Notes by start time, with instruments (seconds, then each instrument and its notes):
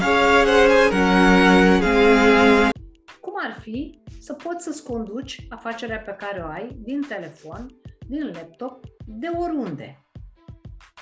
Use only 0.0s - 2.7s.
0.00 cello C#4, viola G#4, violin C#5 F5
0.45 violin C5 F#5
0.68 violin G#5
0.89 cello F#3, viola C#4, violin A#4 F#5
1.79 cello G#3, viola C4, violin G#4 F5